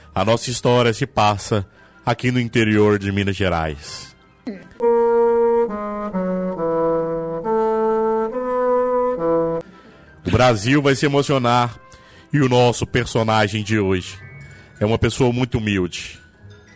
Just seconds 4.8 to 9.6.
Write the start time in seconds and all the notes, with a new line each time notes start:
4.80 A#3
5.67 G#3
6.12 F#3
6.55 E3
7.42 A3
8.31 B3
9.16 E3